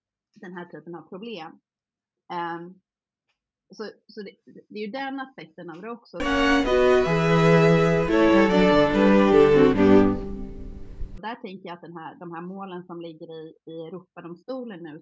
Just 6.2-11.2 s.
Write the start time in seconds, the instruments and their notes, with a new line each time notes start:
6.20 cello A#3, viola C#4, violin C#5 F#5
6.63 cello B3, viola F#4, violin B4 D#5
7.03 cello E3, viola G#4, violin E5
8.07 cello A3, viola E4, violin A4 C#5
8.32 cello G3
8.48 cello F#3, viola D4, violin D5
8.71 cello D3
8.93 cello G3, violin B4
9.11 violin G4
9.31 cello D3, violin A4
9.53 viola C4, violin F#4
9.73 cello G2, viola B3, violin D4 G4